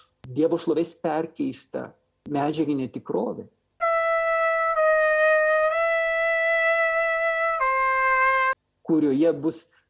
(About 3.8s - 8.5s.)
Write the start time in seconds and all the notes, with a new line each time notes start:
3.80 E5
4.75 D#5
5.70 E5
7.60 C5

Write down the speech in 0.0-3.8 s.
Dievo šlovės perkeista medžiaginė tikrovė,